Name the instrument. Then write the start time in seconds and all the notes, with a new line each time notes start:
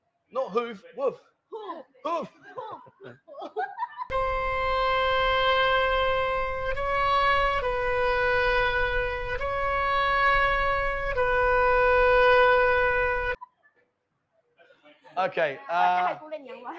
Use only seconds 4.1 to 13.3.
oboe
4.10 C5
6.75 C#5
7.62 B4
9.39 C#5
11.15 B4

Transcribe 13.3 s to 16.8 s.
Okay. Uh,